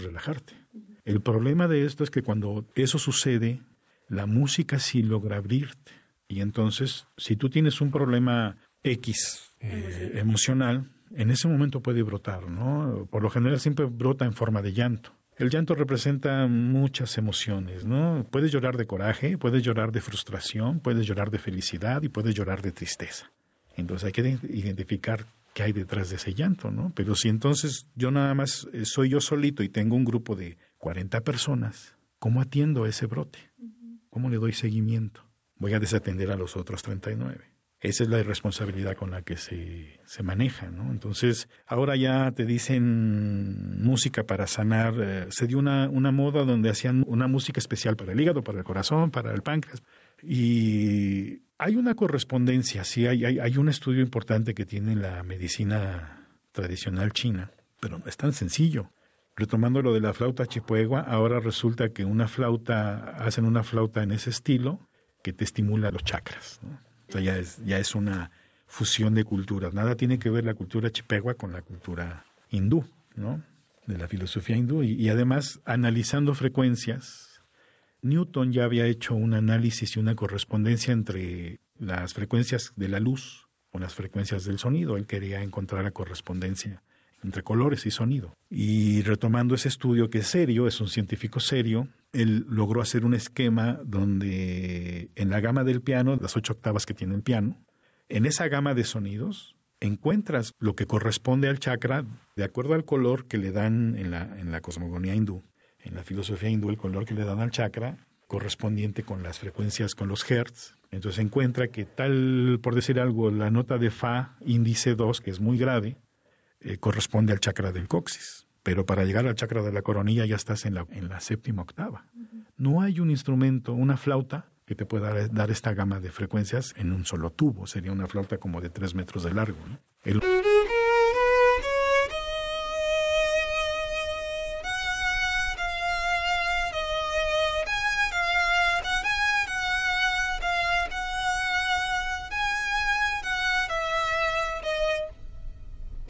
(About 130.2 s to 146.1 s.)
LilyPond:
\new Staff \with { instrumentName = "violin" } { \time 4/4 \tempo 4 = 129 fis'8 gis'8 ais'4 b'4 cis''4 | dis''1~ | dis''4. fis''2 f''8~ | f''2 dis''2 |
gis''4 f''4. fis''8 gis''4 | fis''2 f''4 fis''4~ | fis''2 gis''2 | fis''4 e''2 dis''4 | }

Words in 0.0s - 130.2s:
relajarte. El problema de esto es que cuando eso sucede, la música sí logra abrirte y entonces, si tú tienes un problema X eh, emocional, en ese momento puede brotar, ¿no? Por lo general siempre brota en forma de llanto. El llanto representa muchas emociones, ¿no? Puedes llorar de coraje, puedes llorar de frustración, puedes llorar de felicidad y puedes llorar de tristeza. Entonces hay que identificar qué hay detrás de ese llanto, ¿no? Pero si entonces yo nada más eh, soy yo solito y tengo un grupo de 40 personas, ¿cómo atiendo ese brote? ¿Cómo le doy seguimiento? Voy a desatender a los otros 39. Esa es la irresponsabilidad con la que se, se maneja, ¿no? Entonces, ahora ya te dicen música para sanar. Eh, se dio una, una moda donde hacían una música especial para el hígado, para el corazón, para el páncreas. Y hay una correspondencia, sí, hay, hay, hay un estudio importante que tiene la medicina tradicional china, pero no es tan sencillo. Retomando lo de la flauta chipuegua, ahora resulta que una flauta, hacen una flauta en ese estilo, que te estimula los chakras. Ya es, ya es una fusión de culturas. Nada tiene que ver la cultura chipegua con la cultura hindú, ¿no? De la filosofía hindú. Y, además, analizando frecuencias, Newton ya había hecho un análisis y una correspondencia entre las frecuencias de la luz con las frecuencias del sonido. Él quería encontrar la correspondencia entre colores y sonido. Y retomando ese estudio que es serio, es un científico serio, él logró hacer un esquema donde en la gama del piano, las ocho octavas que tiene el piano, en esa gama de sonidos encuentras lo que corresponde al chakra de acuerdo al color que le dan en la, en la cosmogonía hindú. En la filosofía hindú, el color que le dan al chakra correspondiente con las frecuencias, con los hertz. Entonces encuentra que tal, por decir algo, la nota de Fa índice 2, que es muy grave, eh, corresponde al chakra del coxis pero para llegar al chakra de la coronilla ya estás en la, en la séptima octava. No hay un instrumento, una flauta, que te pueda dar esta gama de frecuencias en un solo tubo. Sería una flauta como de tres metros de largo. El